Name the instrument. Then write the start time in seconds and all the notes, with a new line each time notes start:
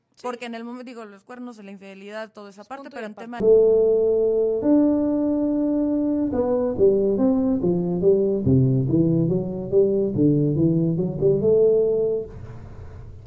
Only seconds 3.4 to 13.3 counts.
tuba
3.40 A3
4.62 D4
6.32 B3
6.77 G3
7.17 C4
7.62 F3
8.01 G3
8.44 C3
8.88 E3
9.28 F#3
9.71 G3
10.15 D3
10.55 E3
10.96 F#3
11.20 G3
11.40 A3